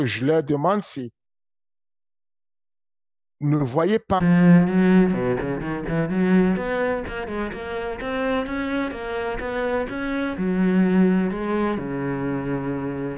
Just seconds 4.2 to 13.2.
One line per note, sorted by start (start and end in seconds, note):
4.20 4.67 F3
4.67 5.13 F#3
5.13 5.36 B2
5.40 5.60 C#3
5.60 5.84 D#3
5.88 6.09 E3
6.09 6.56 F#3
6.56 7.03 B3
7.07 7.27 A#3
7.27 7.51 G#3
7.52 7.99 A#3
8.00 8.46 C4
8.46 8.91 C#4
8.91 9.38 A#3
9.39 9.86 B3
9.89 10.36 C#4
10.37 11.30 F#3
11.30 11.77 G#3
11.77 13.18 C#3